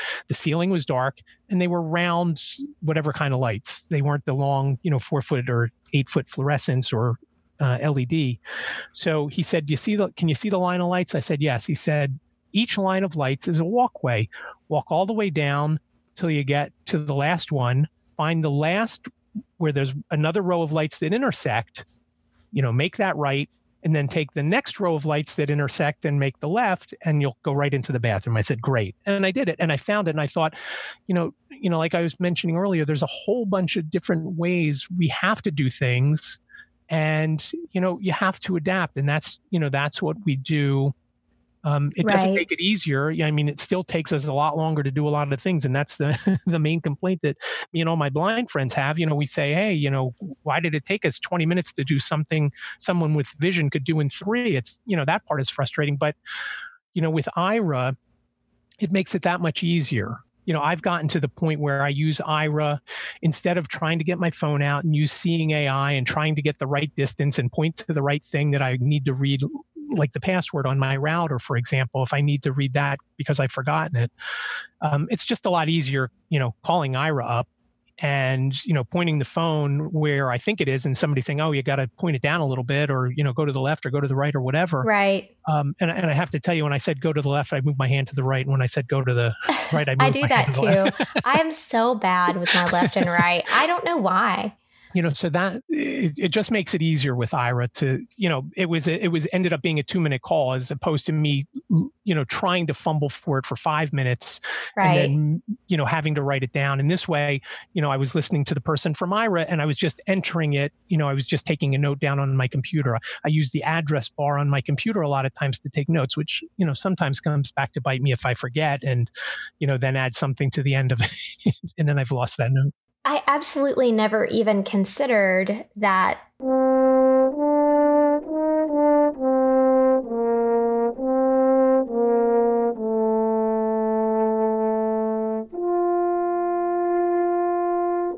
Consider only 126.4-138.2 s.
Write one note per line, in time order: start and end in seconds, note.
126.40 127.31 C4
127.31 128.22 D4
128.25 128.68 D#4
128.68 129.13 D4
129.14 130.03 C4
130.03 130.94 A#3
130.95 131.86 C4
131.86 132.74 A#3
132.74 135.47 A3
135.52 138.18 F4